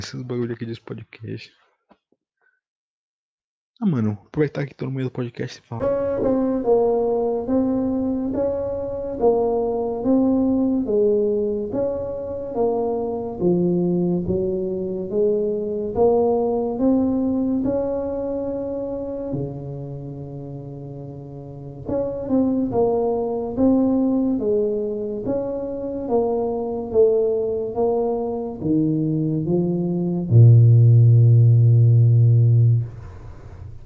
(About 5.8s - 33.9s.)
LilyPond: \new Staff \with { instrumentName = "tuba" } { \time 4/4 \tempo 4 = 71 cis'8 c'8 ais4 c'4 cis'4 | ais4 c'4 gis4 cis'4 | ais4 f4 fis4 gis4 | ais4 c'4 cis'2 |
cis2. cis'8 c'8 | ais4 c'4 gis4 cis'4 | ais4 a4 ais4 dis4 | f4 ais,2. | }